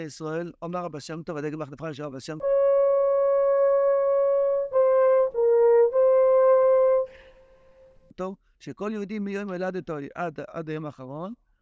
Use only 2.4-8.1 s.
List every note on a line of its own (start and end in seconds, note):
2.40 4.72 C#5
4.72 5.30 C5
5.34 5.92 A#4
5.92 7.10 C5